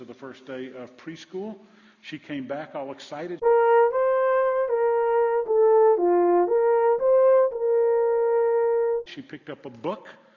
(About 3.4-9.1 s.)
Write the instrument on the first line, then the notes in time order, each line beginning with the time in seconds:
horn
3.41 A#4
3.91 C5
4.68 A#4
5.46 A4
5.97 F4
6.47 A#4
6.99 C5
7.51 A#4